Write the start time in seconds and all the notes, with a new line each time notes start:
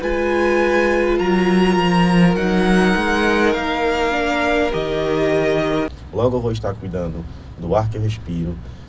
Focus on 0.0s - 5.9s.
0.00 G#3 F4 B4 G#5
1.18 F#3 A#4 A#5
1.76 F3
2.35 F#3 D#4 F#5
2.96 G#3
3.53 A#3 F5
4.11 D4
4.71 D#3 G4 D#5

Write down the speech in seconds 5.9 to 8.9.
logo eu vou estar cuidando do ar que eu respiro,